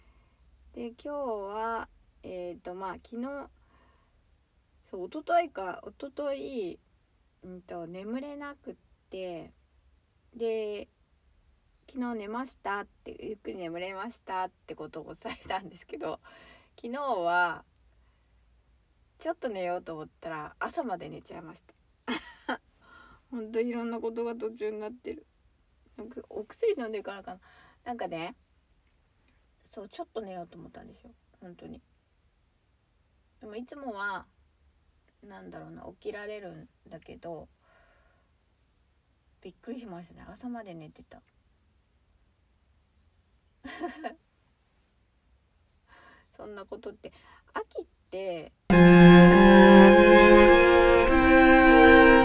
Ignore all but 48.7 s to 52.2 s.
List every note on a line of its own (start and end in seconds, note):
48.70 49.30 F3
48.70 51.07 F4
48.70 51.64 C5
48.70 51.07 G#5
49.33 49.92 G3
49.92 50.48 G#3
50.48 51.07 A#3
51.08 52.24 C4
51.08 52.24 E4
51.08 52.24 G5
51.68 52.24 A#4